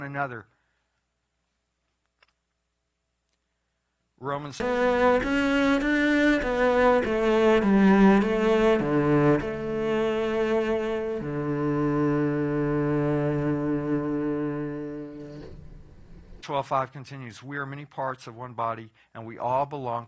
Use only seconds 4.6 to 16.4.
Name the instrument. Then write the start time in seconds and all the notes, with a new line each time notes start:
cello
4.60 B3
5.23 C#4
5.81 D4
6.42 B3
7.04 A3
7.62 G3
8.22 A3
8.80 D3
9.40 A3
11.21 D3